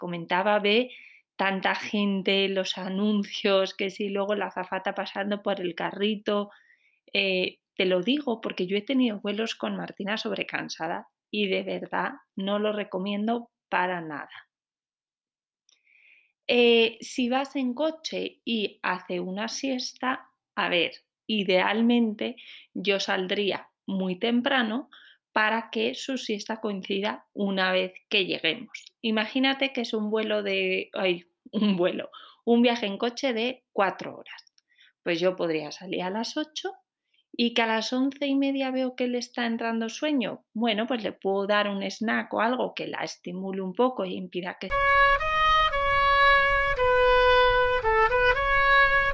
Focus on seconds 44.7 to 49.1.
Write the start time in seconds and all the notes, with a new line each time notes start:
44.70 C#5
45.19 D#5
45.71 C#5
46.77 B4
47.83 A4
48.10 B4
48.34 C#5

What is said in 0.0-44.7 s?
comentaba, ve tanta gente, los anuncios, que si luego la azafata pasando por el carrito. Eh, te lo digo porque yo he tenido vuelos con Martina sobrecansada y de verdad no lo recomiendo para nada. Eh, si vas en coche y hace una siesta, a ver, idealmente yo saldría muy temprano para que su siesta coincida una vez que lleguemos. Imagínate que es un vuelo de, un vuelo, un viaje en coche de cuatro horas. Pues yo podría salir a las 8 y que a las once y media veo que le está entrando sueño, bueno, pues le puedo dar un snack o algo que la estimule un poco y impida que